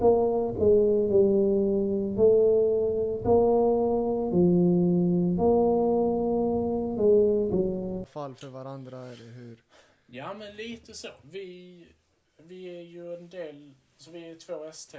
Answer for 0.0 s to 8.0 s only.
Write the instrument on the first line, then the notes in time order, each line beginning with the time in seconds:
tuba
0.00 A#3
0.59 G#3
1.09 G3
2.16 A3
3.24 A#3
4.31 F3
5.38 A#3
6.97 G#3
7.51 F#3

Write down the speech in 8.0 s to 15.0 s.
fall för varandra, eller hur? Ja, men lite så. Vi, vi är ju en del, så vi är två ST